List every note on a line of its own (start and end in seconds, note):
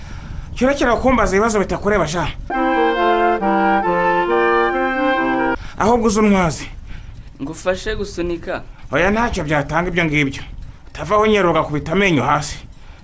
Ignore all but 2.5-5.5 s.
2.50 2.75 C4
2.50 2.94 E4
2.50 3.40 C5
2.50 2.94 G5
2.75 2.97 A#3
2.94 3.39 A3
2.94 3.38 F4
2.94 3.38 F5
3.39 3.83 G3
3.39 3.81 E4
3.39 3.81 A#4
3.39 3.82 G5
3.81 4.26 F3
3.81 4.91 F4
3.81 4.25 A4
3.81 4.26 A5
4.26 4.69 A#3
4.26 4.72 D5
4.26 5.55 G5
4.72 5.15 C4
4.72 5.37 C5
4.93 5.13 D4
5.13 5.55 C3
5.13 5.55 E4
5.37 5.55 A#4